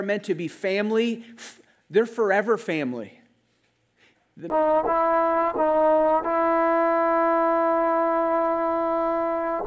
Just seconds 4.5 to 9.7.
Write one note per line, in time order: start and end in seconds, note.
4.50 4.84 D#4
4.86 5.54 E4
5.57 6.23 D#4
6.23 9.64 E4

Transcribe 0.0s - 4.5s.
meant to be family. They're forever family. The